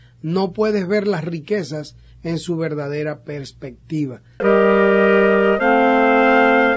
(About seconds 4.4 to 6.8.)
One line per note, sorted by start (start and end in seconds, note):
4.40 5.58 G3
4.40 5.58 G4
4.40 5.58 A#4
4.40 5.59 D#5
5.58 6.76 A3
5.58 6.76 C4
5.58 6.75 C5
5.58 6.77 F5